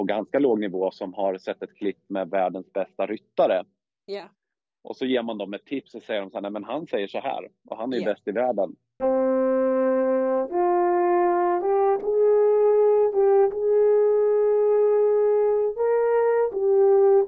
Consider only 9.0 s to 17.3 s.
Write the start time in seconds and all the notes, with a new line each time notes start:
9.00 C4
10.49 F4
11.61 G4
12.02 G#4
13.12 G4
13.50 G#4
15.75 A#4
16.52 G4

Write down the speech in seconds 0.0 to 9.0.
ganska låg nivå som har sett ett klipp med världens bästa ryttare. Yeah. Och så ger man dem ett tips och säger de så här, nej men han säger så här och han är yeah. bäst i världen.